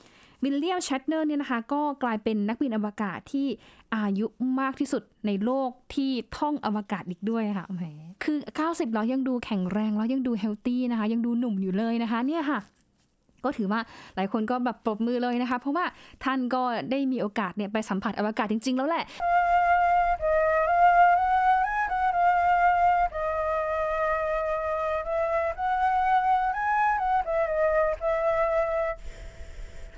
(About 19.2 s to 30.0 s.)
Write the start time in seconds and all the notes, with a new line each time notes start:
19.20 F5
20.19 D#5
20.67 F5
21.15 F#5
21.63 G#5
21.88 F#5
22.11 F5
23.10 D#5
25.04 E5
25.55 F#5
26.52 G#5
26.98 F#5
27.24 E5
27.46 D#5
28.00 E5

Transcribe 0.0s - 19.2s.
วิลเลียมแชตเนอร์เนี่ยนะคะ ก็กลายเป็นนักบินอวกาศที่อายุมากที่สุดในโลกที่ท่องอวกาศอีกด้วยค่ะแหมคือ 90 แล้วยังดูแข็งแรงแล้วยังดู healthy นะคะ ยังดูหนุ่มอยู่เลยนะคะเนี่ยค่ะ ก็ถือว่าหลายคนก็แบบปรบมือเลยนะคะ เพราะว่าท่านก็ได้มีโอกาสเนี่ยไปสัมผัสอวกาศจริง ๆ แล้วแหละ